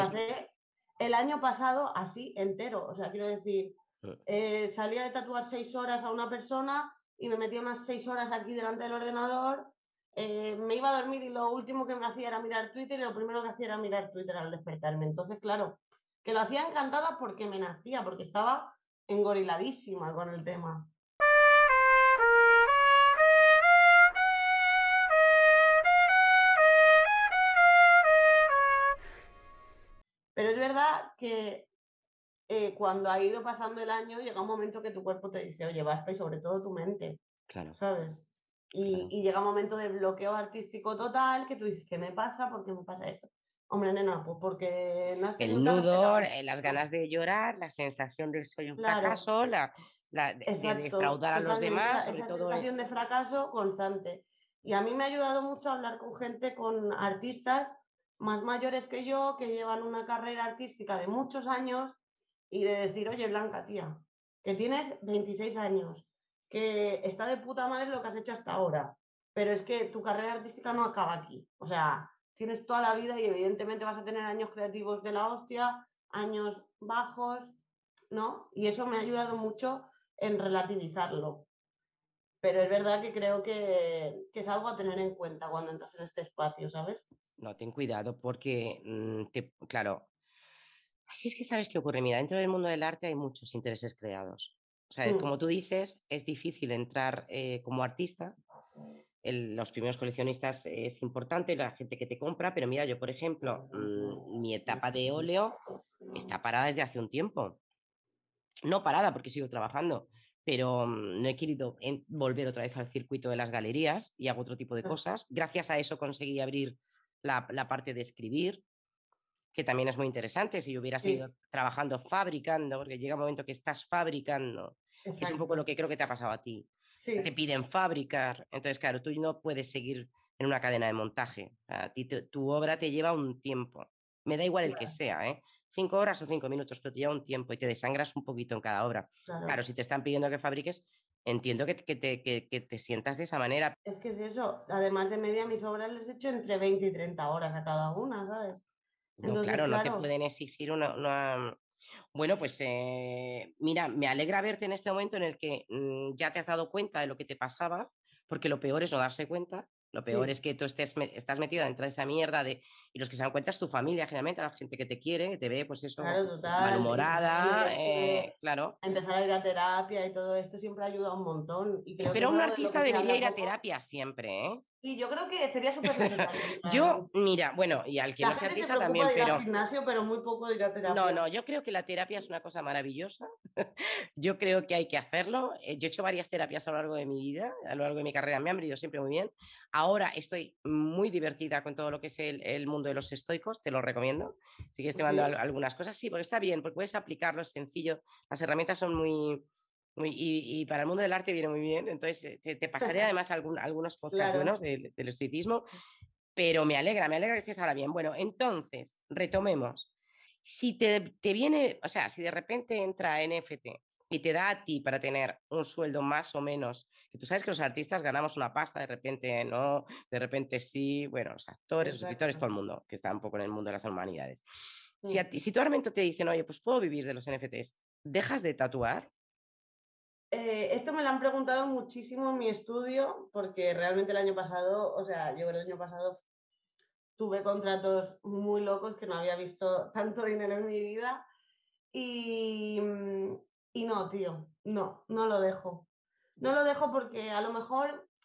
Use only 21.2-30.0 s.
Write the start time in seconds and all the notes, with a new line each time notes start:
21.20 D5
21.68 C5
22.18 A#4
22.66 C#5
23.16 D#5
23.61 F5
24.15 F#5
25.09 D#5
25.84 F5
26.08 F#5
26.56 D#5
27.05 G#5
27.31 F#5
27.55 F5
28.03 D#5
28.48 C#5